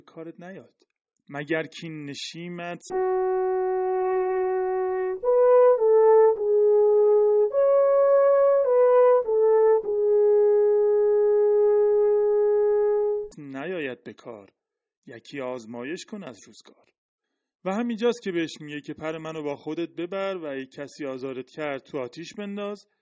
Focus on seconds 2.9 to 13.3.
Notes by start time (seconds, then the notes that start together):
2.90 F#4
5.22 B4
5.77 A4
6.36 G#4
7.50 C#5
8.64 B4
9.25 A4
9.84 G#4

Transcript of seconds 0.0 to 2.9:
کارت نیاد. مگر کی نشیمت